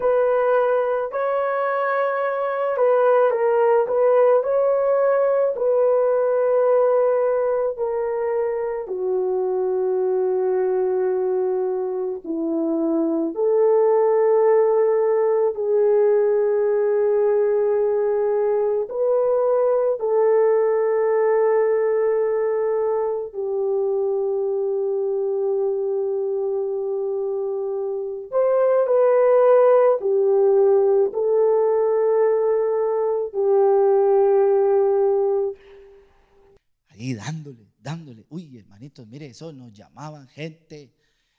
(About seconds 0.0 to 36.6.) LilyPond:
\new Staff \with { instrumentName = "horn" } { \time 4/4 \tempo 4 = 54 b'4 cis''4. b'8 ais'8 b'8 | cis''4 b'2 ais'4 | fis'2. e'4 | a'2 gis'2~ |
gis'4 b'4 a'2~ | a'4 g'2.~ | g'4. c''8 b'4 g'4 | a'2 g'2 | }